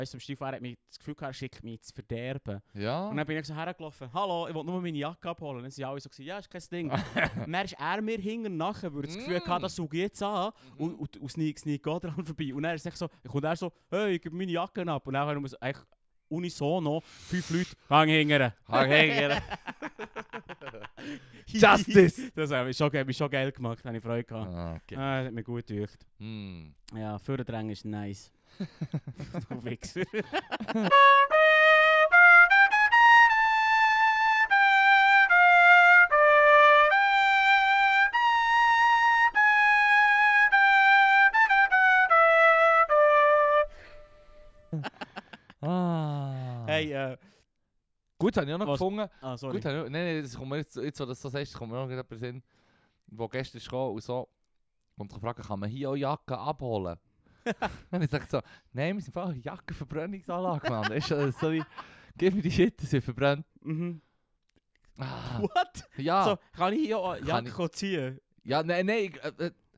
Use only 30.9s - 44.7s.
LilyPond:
\new Staff \with { instrumentName = "trumpet" } { \time 4/4 \tempo 4 = 150 cis''4 dis''2 f''4 | g''8 gis''8 ais''4 a''2~ | a''4 g''2 f''4~ | f''4 d''2 g''4~ |
g''2 ais''2~ | ais''4 gis''2. | g''2 a''8 g''8 fis''4 | e''2 d''2 | }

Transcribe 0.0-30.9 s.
Weißt du, am Stiefel hat mir das Gefühl gehabt, er schickt mich zu verderben. Ja. Und dann bin ich so hergelaufen, hallo, ich will nur meine Jacke abholen. Und dann sind alle so, ja, ist kein Ding. dann ist er mir hinten nachher, weil er das Gefühl hatte, das suche ich jetzt an. Und, und, und sneak, sneak geht dran vorbei. Und dann ist echt so, ich komme er so, hey, gebe meine Jacke ab. Und dann haben wir so, unisono, fünf Leute, hang hingern. Hang hingern. Justice! das hat mich schon, ge- mich schon geil gemacht, habe ich Freude gehabt. Ah, okay. Ah, das hat mir gut gedacht. Hm. Ja, Förderdrängen ist nice. du Wichser.